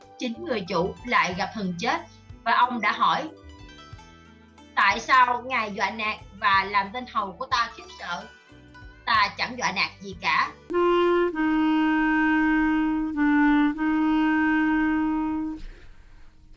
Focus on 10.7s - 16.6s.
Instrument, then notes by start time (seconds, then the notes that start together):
clarinet
10.70 F4
11.31 D#4
13.13 D4
13.74 D#4